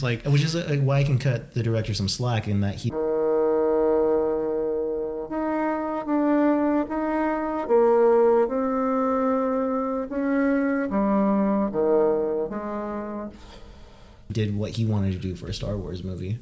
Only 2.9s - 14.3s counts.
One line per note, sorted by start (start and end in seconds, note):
2.90 5.29 D#3
5.29 6.05 D#4
6.05 6.85 D4
6.88 7.67 D#4
7.67 8.47 A#3
8.47 10.07 C4
10.09 10.89 C#4
10.90 11.70 G3
11.71 12.49 D#3
12.49 13.29 G#3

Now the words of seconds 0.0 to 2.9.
Like, Which is uh, why I can cut the director some slack in that he